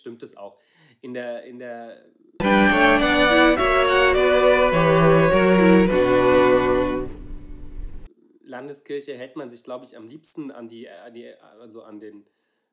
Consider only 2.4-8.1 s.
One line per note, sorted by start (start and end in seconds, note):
2.40 2.69 G3
2.40 3.30 D4
2.40 2.69 B4
2.40 3.00 G5
2.71 3.00 A3
2.71 2.98 C#5
2.98 3.57 B3
2.98 3.56 D5
2.98 3.56 F#5
3.30 3.56 E4
3.56 4.15 A#3
3.56 4.71 F#4
3.56 4.16 C#5
3.56 3.85 E5
3.88 4.13 F#5
4.13 4.72 B3
4.13 5.31 B4
4.13 4.71 D5
4.71 5.29 E3
4.71 5.29 G4
4.71 5.86 C#5
5.29 5.90 F#3
5.29 5.57 F#4
5.29 5.89 A#4
5.59 5.87 E4
5.86 7.07 B2
5.86 7.06 D4
5.86 7.06 F#4
5.86 7.01 B4